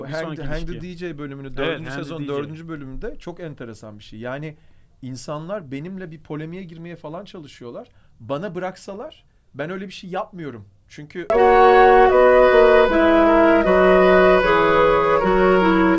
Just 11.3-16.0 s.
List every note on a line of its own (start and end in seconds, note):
11.30 12.09 A#3
11.30 12.89 F#4
11.30 12.08 C#5
11.30 12.09 F#5
12.09 12.48 B3
12.09 13.26 B4
12.09 12.87 D#5
12.51 12.87 A#3
12.87 13.65 G#3
12.87 13.64 E4
12.87 13.62 E5
13.26 13.65 A#4
13.62 14.43 F#3
13.62 14.42 F#4
13.62 15.19 B4
13.62 14.40 D#5
14.42 15.21 E3
14.42 15.21 G#4
14.42 15.97 C#5
15.19 15.98 F#3
15.19 15.61 F#4
15.19 15.97 A#4
15.61 15.98 E4